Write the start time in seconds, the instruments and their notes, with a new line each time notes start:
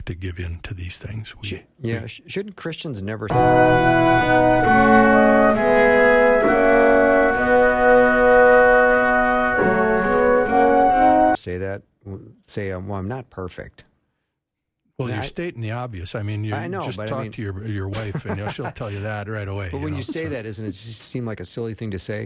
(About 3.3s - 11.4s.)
3.30 double bass B2, horn D#4, oboe B4, flute F#5
3.76 horn E4
4.18 double bass B3, horn D#4
4.63 double bass A3, horn C#4, oboe F#4
5.11 flute D#5
5.54 double bass G#3, horn B3, oboe G#4, flute E5
6.45 double bass A#3, horn C#4, oboe F#4
7.33 horn B3, double bass B3, flute D#5
9.55 horn A3, flute C#5
9.62 double bass F#3
10.02 double bass G#3, horn B3
10.46 double bass A#3, horn C#4, flute F#5
10.90 double bass C4, horn D#4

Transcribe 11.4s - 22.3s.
say that? Say, um, "Well, I'm not perfect." Well, you're I, stating the obvious. I mean, you I know, just talk I mean, to your your wife, and you know, she'll tell you that right away. But you when know, you say so. that, doesn't it seem like a silly thing to say,